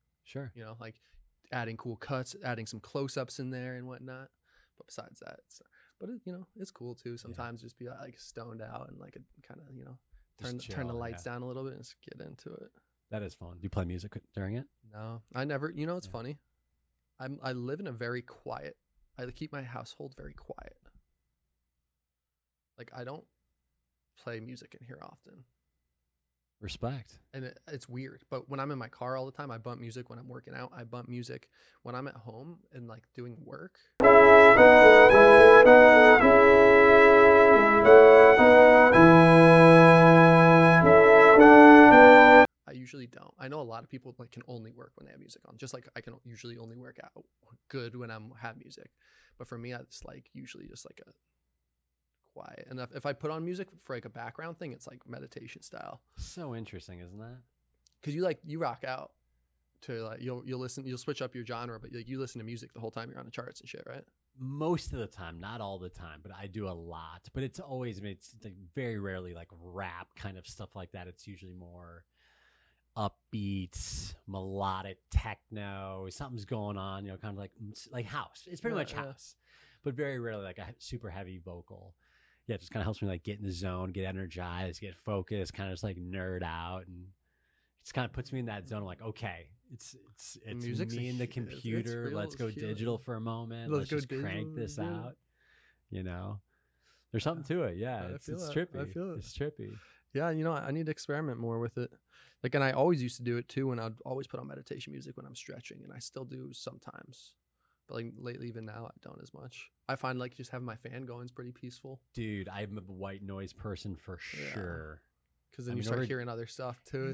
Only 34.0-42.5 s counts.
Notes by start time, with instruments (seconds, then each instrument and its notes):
34.00 tuba C#4, trombone E4, horn G#4, trumpet E5
34.55 tuba B3, trombone D#4, horn B4, trumpet F#5
34.82 tuba A3
35.09 tuba G#3, trombone E4, trumpet G#5
35.38 tuba A3
35.64 tuba B3, trombone D#4, trumpet F#5
35.92 horn A4
36.20 tuba C#4, trombone E4, horn G#4, trumpet E5
37.55 tuba G#3
37.82 tuba A3, horn C#5, trumpet F#5
38.37 tuba B3, trombone D#4, horn B4
38.92 tuba E3, trombone E4, trumpet G#5
40.81 tuba C#4, horn A4, trumpet E5
41.35 tuba D4, trombone D4, trumpet F#5
41.90 tuba B3, horn B4, trumpet G5